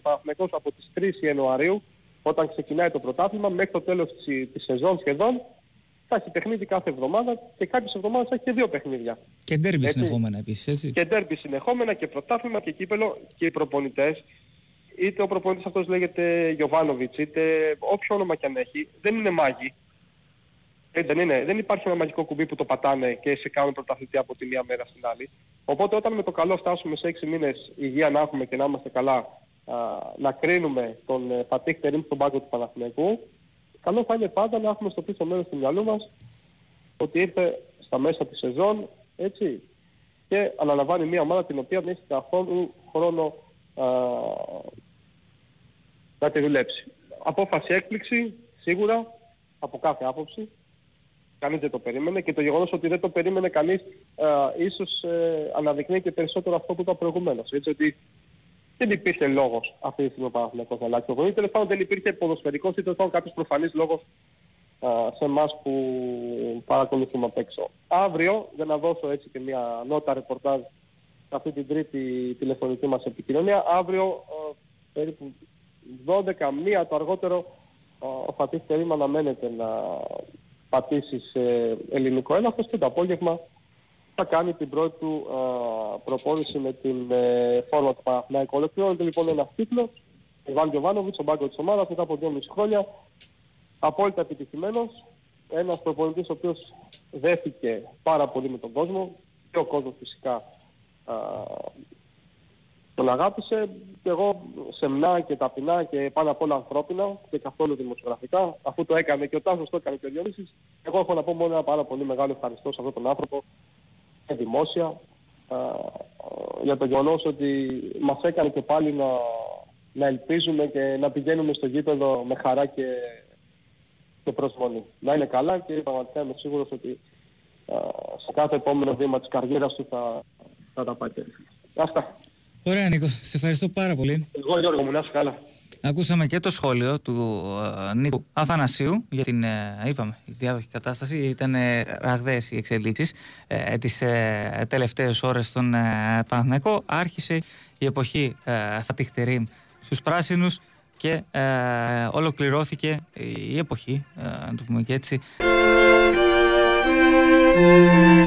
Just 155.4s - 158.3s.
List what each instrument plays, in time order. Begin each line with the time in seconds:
155.40 cello A3, viola F4, violin C5 F5
156.11 cello A#3, violin D5 G5
156.83 cello C4, viola E4, violin C5
157.54 cello F3, viola F4, violin A5
157.92 viola E4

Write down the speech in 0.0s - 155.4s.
Παναθηναϊκός από τις 3 Ιανουαρίου, όταν ξεκινάει το πρωτάθλημα, μέχρι το τέλος της, της σεζόν σχεδόν, θα έχει παιχνίδι κάθε εβδομάδα και κάποιες εβδομάδες θα έχει και δύο παιχνίδια. Και ντέρμπι Έτσι. συνεχόμενα επίσης, έτσι. Και ντέρμπι συνεχόμενα και πρωτάθλημα και κύπελο και οι προπονητές. Είτε ο προπονητής αυτός λέγεται Γιωβάνοβιτς, είτε όποιο όνομα και αν έχει, δεν είναι μάγοι. Ε, δεν, είναι. δεν υπάρχει ένα μαγικό κουμπί που το πατάνε και σε κάνουν πρωταθλητή από τη μία μέρα στην άλλη. Οπότε όταν με το καλό φτάσουμε σε 6 μήνες υγεία να έχουμε και να είμαστε καλά, α, να κρίνουμε τον ε, Πατήκ Τερίμ στον πάγκο του Παναθηναϊκού, καλό θα είναι πάντα να έχουμε στο πίσω μέρος του μυαλού μας ότι ήρθε στα μέσα της σεζόν, έτσι, και αναλαμβάνει μια ομάδα την οποία δεν έχει καθόλου χρόνο α, να τη δουλέψει. Απόφαση έκπληξη, σίγουρα, από κάθε άποψη. Κανείς δεν το περίμενε και το γεγονός ότι δεν το περίμενε κανείς α, ίσως ε, αναδεικνύει και περισσότερο αυτό που είπα προηγουμένως. Έτσι ότι δεν υπήρχε λόγος αυτή τη στιγμή ο Παναθηναϊκός να αλλάξει το γονεί. Τέλος πάντων δεν υπήρχε ποδοσφαιρικός ή τέλος πάντων κάποιος προφανής λόγος α, σε εμάς που παρακολουθούμε απ' έξω. Αύριο, για να δώσω έτσι και μια νότα ρεπορτάζ σε αυτή την τρίτη τηλεφωνική μας επικοινωνία, αύριο α, περίπου 12 μία το αργότερο α, ο Φατίχ Τερίμ αναμένεται να πατήσει σε ελληνικό έδαφος και το απόγευμα θα κάνει την πρώτη του α, προπόνηση με την ε, φόρμα του Παναθηναϊκού. Ολοκληρώνεται λοιπόν ένας κύκλος. Ιβάν Γιωβάνοβιτς, ο μπάγκος της ομάδας, μετά από 2,5 χρόνια, απόλυτα επιτυχημένος. Ένας προπονητής ο οποίος δέθηκε πάρα πολύ με τον κόσμο και ο κόσμος φυσικά α, τον αγάπησε και εγώ σεμνά και ταπεινά και πάνω απ' όλα ανθρώπινα και καθόλου δημοσιογραφικά αφού το έκανε και ο Τάσος το έκανε και ο Διονύσης εγώ έχω να πω μόνο ένα πάρα πολύ μεγάλο ευχαριστώ σε αυτόν τον άνθρωπο και δημόσια α, α, για το γεγονός ότι μας έκανε και πάλι να, να ελπίζουμε και να πηγαίνουμε στο γήπεδο με χαρά και, και προσμονή. Να είναι καλά και πραγματικά είμαι σίγουρος ότι α, σε κάθε επόμενο βήμα της καριέρας του θα, θα τα πάει και Αυτά. Ωραία Νίκο, σε ευχαριστώ πάρα πολύ. Εγώ Γιώργο μου, να είσαι καλά. Ακούσαμε και το σχόλιο του ε, Νίκου Αθανασίου για την, ε, είπαμε, η διάδοχη κατάσταση. Ήταν ε, ραγδαίες οι εξελίξεις ε, τις ε, τελευταίες ώρες στον ε, Παναθηναϊκό. Άρχισε η εποχή ε, Φατίχ Τερίμ στους πράσινους και ε, ολοκληρώθηκε η εποχή, ε, να το πούμε και έτσι,